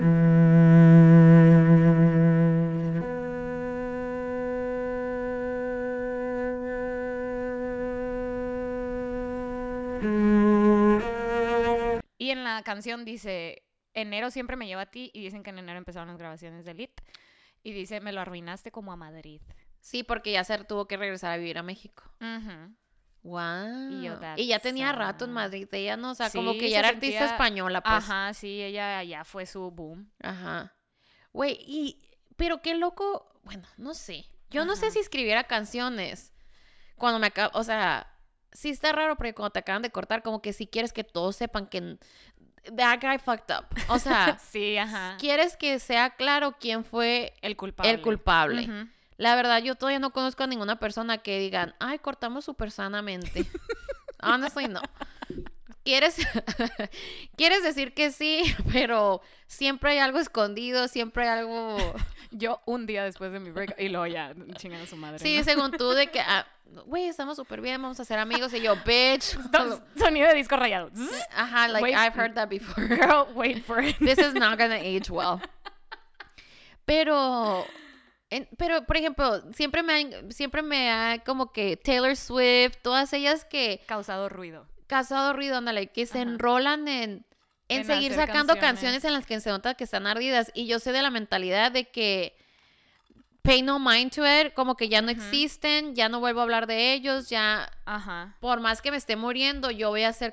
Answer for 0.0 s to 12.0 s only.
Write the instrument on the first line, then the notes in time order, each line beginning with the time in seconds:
cello
0.00 E3
3.00 B3
10.01 G#3
11.00 A#3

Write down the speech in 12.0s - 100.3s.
Y en la canción dice, enero siempre me lleva a ti y dicen que en enero empezaron las grabaciones de Elite. Y dice, me lo arruinaste como a Madrid. Sí, porque ya se tuvo que regresar a vivir a México. Ujú. Wow. Y yo, Y ya tenía rato en. Madrid, ella no, o sea, como que se ya era artista española, pues. Ajá, sí, ella ya fue su boom. Ajá. Güey, y. Pero qué loco. Bueno, no sé. Yo no sé si escribiera canciones. Cuando me acabo. O sea, sí está raro porque cuando te acaban de cortar, como que si quieres que todos sepan que. That guy fucked up. O sea, Sí, ajá. quieres que sea claro quién fue El culpable. el culpable. La verdad, yo todavía no conozco a ninguna persona que digan, ay, cortamos súper sanamente. Honestly, no. Quieres, quieres decir que sí, pero siempre hay algo escondido, siempre hay algo... Yo un día después de mi break y luego ya chingan a su madre. Sí, ¿no? según tú, de que, ah, güey, estamos súper bien, vamos a ser amigos. Y yo, bitch. Son- Sonido de disco rayado. Ajá, like, Wait. I've heard that before. Girl, wait for it. This is not gonna age well. Pero En- pero, por ejemplo, siempre me, han- siempre me ha como que Taylor Swift, todas ellas que Causado ruido. casado ruido, ándale, que se enrolan en, en, En seguir sacando canciones. canciones. en las que se nota que están ardidas. Y yo sé de la mentalidad de que pay no mind to it, como que ya no existen, ya no vuelvo a hablar de ellos, ya Ajá. por más que me esté muriendo, yo voy a hacer